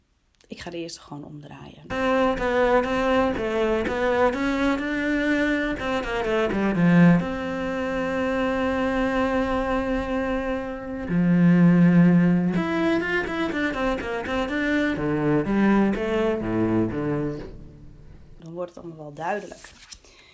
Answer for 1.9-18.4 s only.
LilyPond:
\new Staff \with { instrumentName = "cello" } { \time 4/4 \tempo 4 = 124 c'4 b4 c'4 a4 | b4 cis'4 d'2 | c'8 ais8 a8 g8 f4 c'4~ | c'1~ |
c'2. f4~ | f2 e'4 f'8 e'8 | d'8 c'8 ais8 c'8 d'4 d4 | g4 a4 a,4 d4 | }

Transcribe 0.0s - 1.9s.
ik ga de eerste gewoon omdraaien.